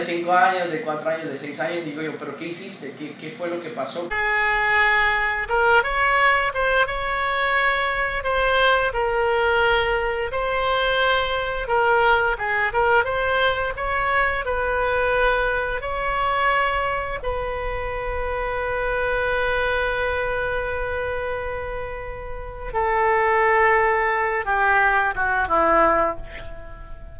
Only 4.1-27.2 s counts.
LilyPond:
\new Staff \with { instrumentName = "oboe" } { \time 4/4 \tempo 4 = 87 gis'2 ais'8 cis''4 c''8 | cis''2 c''4 ais'4~ | ais'4 c''2 ais'4 | gis'8 ais'8 c''4 cis''4 b'4~ |
b'4 cis''2 b'4~ | b'1~ | b'2. a'4~ | a'4. g'4 fis'8 e'4 | }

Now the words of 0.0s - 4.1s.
cinco años, de cuatro años, de seis años, digo yo, pero ¿qué hiciste? ¿Qué, qué fue lo que pasó?